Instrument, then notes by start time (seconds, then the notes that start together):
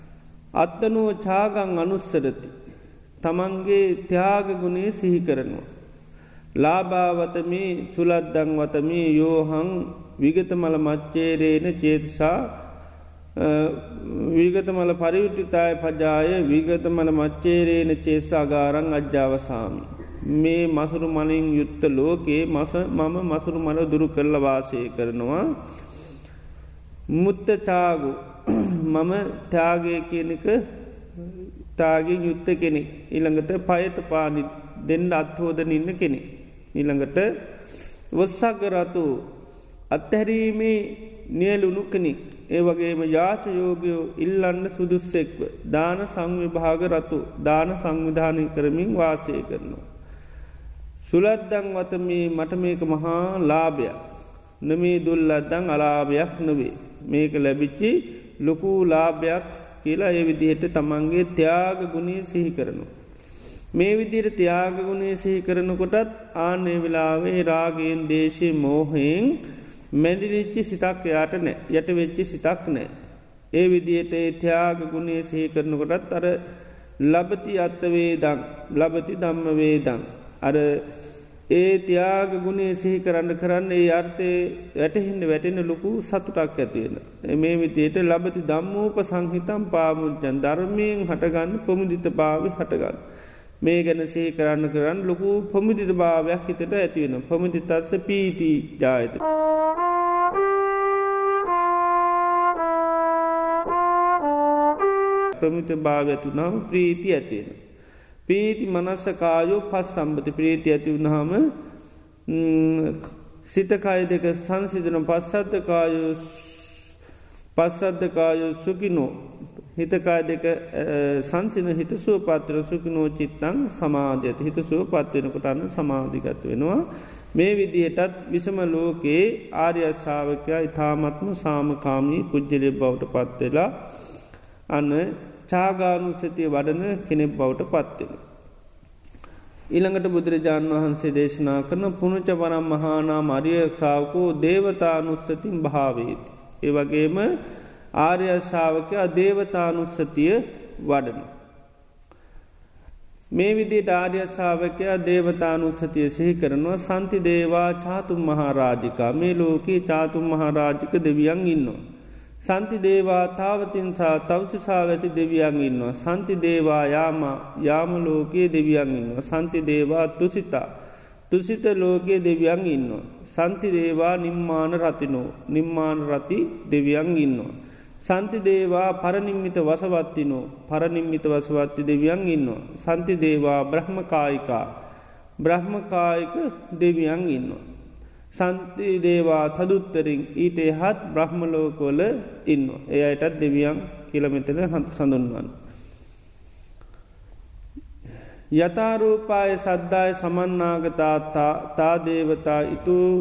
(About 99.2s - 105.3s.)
trombone
99.20 D#4
99.76 F4
100.33 G4
101.45 F4
102.55 E4
103.68 F4
104.20 D4
104.79 G4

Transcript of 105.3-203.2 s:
ප්‍රමිත භාව ඇතුනාම ප්‍රීති ඇතිවෙන. පීති මනස්ස කායෝ පස් සම්බති ප්‍රීති ඇති වුණහම සිතකාය දෙක ස්ථන්සිදන පස්සද්ධකායෝ පස්සද්ධකායෝ සුකිනෝ හිතකාය දෙක සංසින හිත සුව පත්‍ර සුකිනෝ චිත්තං සමාධ්‍යත. හිත සුව පත්වෙනකොටන්න සමාධිගත වෙනවා. මේ විදිහටත් විසම ලෝකයේ ආර්යශාවකයා ඉතාමත්ම සාමකාමී පුද්ජලය බවට පත්වෙලා අන්න චාගානුසතිය වඩන කෙනෙක් බවට පත්වෙන. ඊළඟට බුදුරජාණන් වහන්සේ දේශනා කරන පුුණච වරම් මහානා මරියක්ෂාවකෝ දේවතානුස්සතින් භාවේති. ඒ වගේම ආර්යශාවකයා දේවතානුස්සතිය වඩන. මේ විදි ඩාර්යශාවකයා දේවතානුත්සතිය සිහි කරනවා සන්ති දේවා චාතුම් මහාරාජිකා මේ ලෝකයේ චාතුම් මහාරාජික දෙවියන් ඉන්නවා. සන්ති දේවා තාවතින්සා තවසිසා වැසි දෙවියන් ඉන්නවා. සන්ති දේවා යාම යාමලෝකයේ දෙවියන් ඉන්නවා. සන්ති දේවා තුසිතා. තුසිත ලෝකයේ දෙවියන් ඉන්නවා. සන්ති දේවා නිම්මාන රතිනෝ නිම්මාන රති දෙවියන් ඉන්නවා. සන්ති දේවා පරනිම්මිත වසවත්තිනෝ පරනිම්මිත වසවත්ති දෙවියන් ඉන්නවා. සන්ති දේවා බ්‍රහ්මකායිකා බ්‍රහ්මකායික දෙවියන් ඉන්නවා. සන්ති දේවා තදුත්තරින් ඊට එහත් බ්‍රහ්මලෝකොල ඉන්න. ඒ අයටත් දෙවියන් කියලමෙතන හත් සඳුන්වන්. යථරූපාය සද්ධාය සමන්නාගතාතා තාදේවතා ඉතු